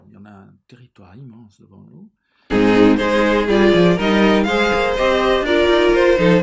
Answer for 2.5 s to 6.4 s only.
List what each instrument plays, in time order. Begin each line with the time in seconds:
2.50 cello G#2, viola C4, violin D#4 G#4
2.96 cello G#3, viola D#4, violin G#4 C5
3.48 cello G3, viola F4, violin D5
3.73 cello F3
3.95 cello G3, viola D#4, violin A#4 D#5
4.43 cello G#3, viola G#4, violin C5 F5
4.73 cello A#3
4.96 cello C4, viola G4, violin D#5
5.41 cello D4, viola F4, violin A#4 D5
5.68 cello D#4
5.93 cello F4, violin C5
6.16 cello F3, viola D#4, violin A4